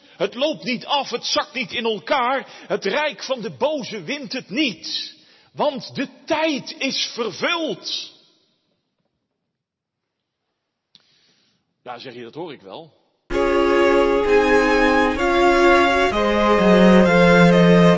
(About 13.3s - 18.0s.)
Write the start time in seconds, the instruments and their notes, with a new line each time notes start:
13.30 cello C#4, viola F4, violin G#4 C#5
14.24 cello C4, viola D#4, violin G#5
15.15 cello C#4, viola F4, violin C#5 F5
15.89 viola F#4
16.11 cello G#3, viola G#4, violin C5 D#5
16.59 cello F#3
17.05 cello F3, viola A4, violin F5
17.51 violin D#5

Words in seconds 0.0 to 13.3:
Het loopt niet af, het zakt niet in elkaar. Het rijk van de boze wint het niet. Want de tijd is vervuld. Ja, zeg je, dat hoor ik wel.